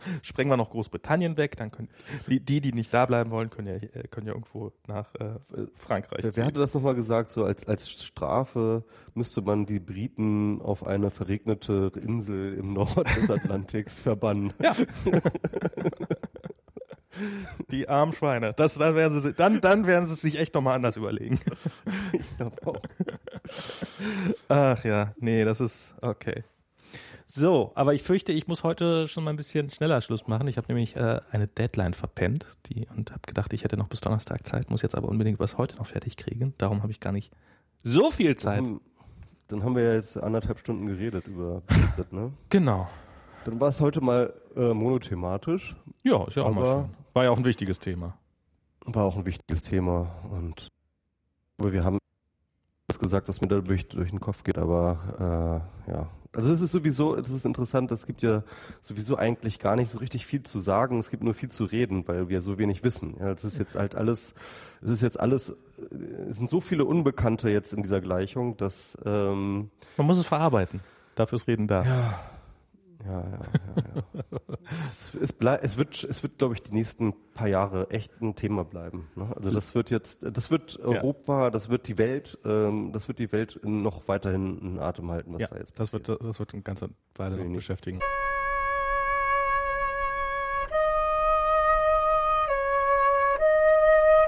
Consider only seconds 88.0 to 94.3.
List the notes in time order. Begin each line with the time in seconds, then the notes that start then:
88.00 C#5
90.70 D#5
92.48 C#5
93.37 D#5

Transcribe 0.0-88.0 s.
Sprengen wir noch Großbritannien weg, dann können die, die, die nicht da bleiben wollen, können ja, äh, können ja irgendwo nach äh, Frankreich Wer, wer hatte das nochmal gesagt? So als, als Strafe müsste man die Briten auf eine verregnete Insel im Norden des Atlantiks verbannen. Ja. Die armen Schweine. Das, dann werden sie, dann, dann werden sie es sich echt nochmal anders überlegen. Ich glaub auch. Ach ja, nee, das ist okay. So, aber ich fürchte, ich muss heute schon mal ein bisschen schneller Schluss machen. Ich habe nämlich äh, eine Deadline verpennt, die und habe gedacht, ich hätte noch bis Donnerstag Zeit, muss jetzt aber unbedingt was heute noch fertig kriegen. Darum habe ich gar nicht so viel Zeit. Dann haben wir ja jetzt anderthalb Stunden geredet über Brexit, ne? Genau. Dann war es heute mal äh, monothematisch. Ja, ist ja auch mal schön. War ja auch ein wichtiges Thema. War auch ein wichtiges Thema und aber wir haben das gesagt, was mir da durch, durch den Kopf geht, aber äh, ja. Also es ist sowieso, es ist interessant, es gibt ja sowieso eigentlich gar nicht so richtig viel zu sagen, es gibt nur viel zu reden, weil wir so wenig wissen. Ja, es ist jetzt halt alles, es ist jetzt alles, es sind so viele Unbekannte jetzt in dieser Gleichung, dass ähm, Man muss es verarbeiten. Dafür ist Reden da. ja, ja, ja, ja. ja. es, es, blei es wird, es wird, glaube ich, die nächsten paar Jahre echt ein Thema bleiben. Ne? Also das wird jetzt, das wird Europa, das wird die Welt, ähm, das wird die Welt noch weiterhin in Atem halten, was Ja, da jetzt das passiert. wird, das wird eine ganze Weile noch beschäftigen.